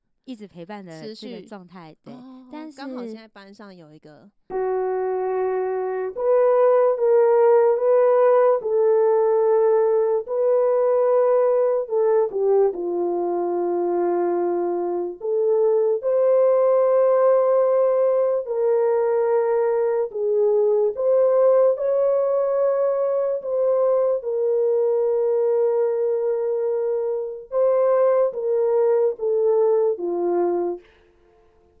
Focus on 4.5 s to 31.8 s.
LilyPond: \new Staff \with { instrumentName = "horn" } { \time 4/4 \tempo 4 = 73 fis'2 b'4 ais'4 | b'4 a'2 b'4~ | b'4 a'8 g'8 f'2~ | f'4 a'4 c''2~ |
c''4 ais'2 gis'4 | c''4 cis''2 c''4 | ais'1 | c''4 ais'4 a'4 f'4 | }